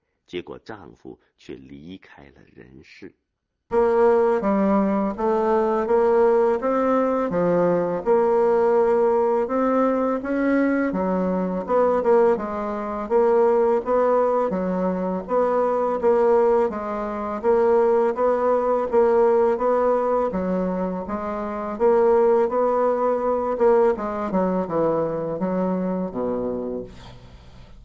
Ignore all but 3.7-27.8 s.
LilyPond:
\new Staff \with { instrumentName = "bassoon" } { \time 4/4 \tempo 4 = 83 ais4 g4 a4 ais4 | c'4 f4 ais2 | c'4 cis'4 fis4 b8 ais8 | gis4 ais4 b4 fis4 |
b4 ais4 gis4 ais4 | b4 ais4 b4 fis4 | gis4 ais4 b4. ais8 | gis8 fis8 e4 fis4 b,4 | }